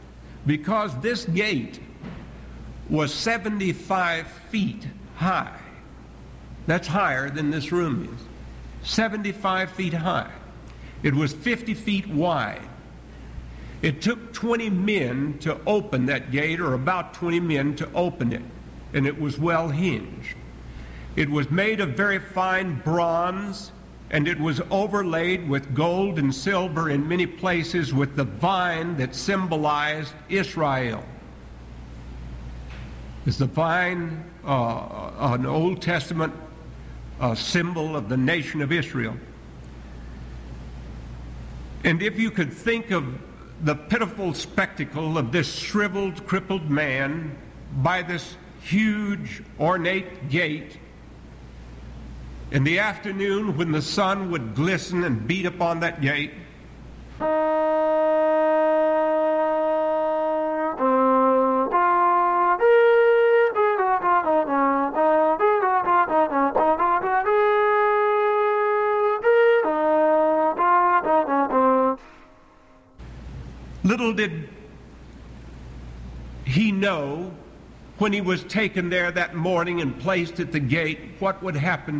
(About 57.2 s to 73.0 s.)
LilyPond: \new Staff \with { instrumentName = "trombone" } { \time 4/4 \tempo 4 = 130 dis'1~ | dis'2.~ dis'8. c'16~ | c'4.~ c'16 f'2 ais'16~ | ais'4.~ ais'16 gis'8 fis'8 f'8 dis'8 cis'16~ |
cis'8. dis'4 gis'8 fis'8 f'8 dis'8 cis'16~ | cis'16 dis'8 f'8 fis'8 gis'2~ gis'16~ | gis'2 ais'4 dis'4~ | dis'4 f'4 dis'8 cis'8 c'4 | }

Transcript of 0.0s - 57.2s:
Because this gate was 75 feet high. That's higher than this room is. 75 feet high. It was 50 feet wide. It took 20 men to open that gate, or about 20 men to open it, and it was well hinged. It was made of very fine bronze, and it was overlaid with gold and silver in many places with the vine that symbolized Israel. Is the vine uh, an Old Testament uh, symbol of the nation of Israel? And if you could think of the pitiful spectacle of this shriveled, crippled man by this huge, ornate gate in the afternoon, when the sun would glisten and beat upon that gate,